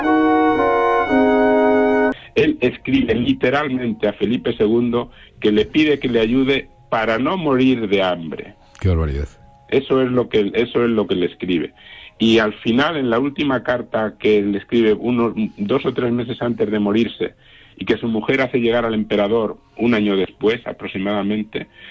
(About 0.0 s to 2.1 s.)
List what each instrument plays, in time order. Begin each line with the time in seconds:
0.00 tuba D#4, trombone F#4, horn A#4, trumpet F#5
0.55 tuba C#4, trombone F4
1.06 tuba C4, trombone D#4, horn G#4